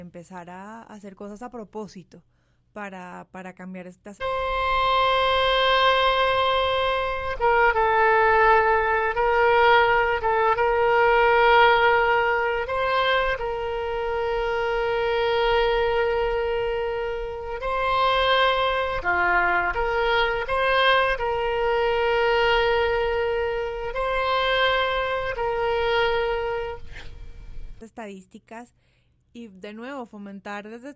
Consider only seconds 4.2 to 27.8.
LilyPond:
\new Staff \with { instrumentName = "oboe" } { \time 4/4 \tempo 4 = 85 c''1~ | c''8 ais'8 a'2 ais'4~ | ais'8 a'8 ais'2. | c''4 ais'2.~ |
ais'2. c''4~ | c''4 f'4 ais'4 c''4 | ais'1 | c''2 ais'2 | }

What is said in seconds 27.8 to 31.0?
estadísticas y de nuevo fomentar desde